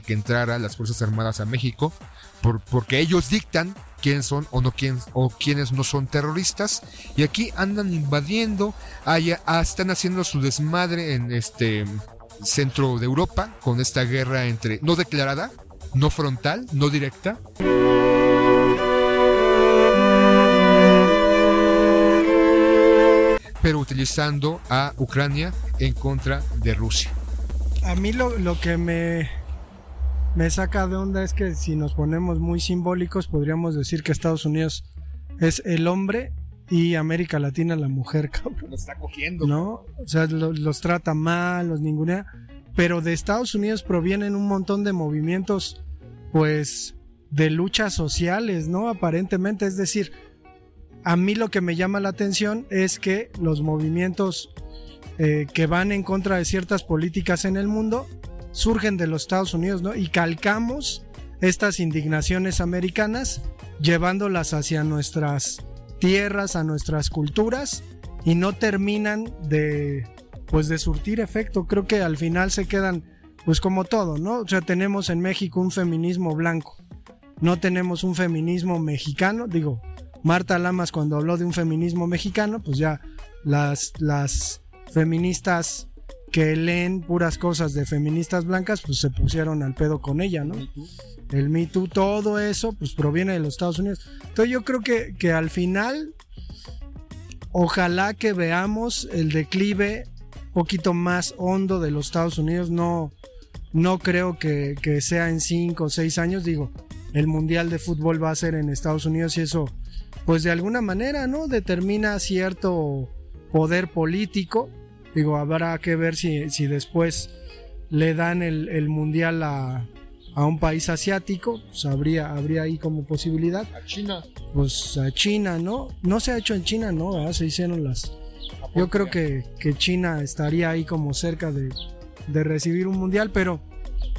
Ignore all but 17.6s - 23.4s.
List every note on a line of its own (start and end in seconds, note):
17.60 18.76 B2
17.60 18.75 D4
17.60 18.77 F#4
17.60 18.77 B4
18.76 19.34 B3
18.76 19.93 F#4
18.76 22.23 B4
18.76 22.23 D5
19.35 19.92 A3
19.92 20.50 G3
19.92 21.05 B3
20.50 21.08 F#3
21.05 22.21 G#3
21.05 23.36 E4
22.21 23.36 A3
22.21 23.38 C5
22.27 23.38 A4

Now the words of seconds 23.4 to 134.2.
pero utilizando a Ucrania en contra de Rusia. A mí lo, lo que me me saca de onda es que si nos ponemos muy simbólicos, podríamos decir que Estados Unidos es el hombre y América Latina la mujer, cabrón. Lo está cogiendo. ¿No? O sea, los trata mal, los ningunea. Pero de Estados Unidos provienen un montón de movimientos, pues, de luchas sociales, ¿no? Aparentemente, es decir, a mí lo que me llama la atención es que los movimientos eh, que van en contra de ciertas políticas en el mundo surgen de los Estados Unidos, ¿no? Y calcamos estas indignaciones americanas llevándolas hacia nuestras tierras, a nuestras culturas y no terminan de pues de surtir efecto. Creo que al final se quedan pues como todo, ¿no? O sea, tenemos en México un feminismo blanco. No tenemos un feminismo mexicano, digo, Marta Lamas cuando habló de un feminismo mexicano, pues ya las las feministas que leen puras cosas de feministas blancas, pues se pusieron al pedo con ella, ¿no? El Me Too, todo eso, pues proviene de los Estados Unidos. Entonces yo creo que, que al final, ojalá que veamos el declive un poquito más hondo de los Estados Unidos, no, no creo que, que sea en cinco o seis años, digo, el Mundial de Fútbol va a ser en Estados Unidos y eso, pues de alguna manera, ¿no? Determina cierto poder político Digo, habrá que ver si, si después le dan el, el mundial a, a, un país asiático, pues habría, habría ahí como posibilidad. A China. Pues a China, ¿no? No se ha hecho en China, ¿no? Se hicieron las... Yo creo que, que China estaría ahí como cerca de, de recibir un mundial, pero